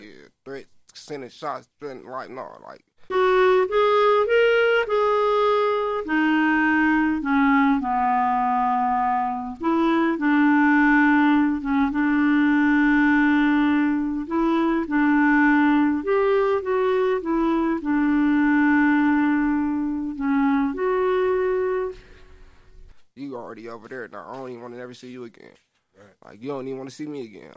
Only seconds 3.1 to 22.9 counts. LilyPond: \new Staff \with { instrumentName = "clarinet" } { \time 4/4 \tempo 4 = 102 fis'4 gis'4 ais'4 gis'4~ | gis'4 dis'2 cis'4 | b2. e'4 | d'2~ d'8 cis'8 d'4~ |
d'2. e'4 | d'2 g'4 fis'4 | e'4 d'2.~ | d'4 cis'4 fis'2 | }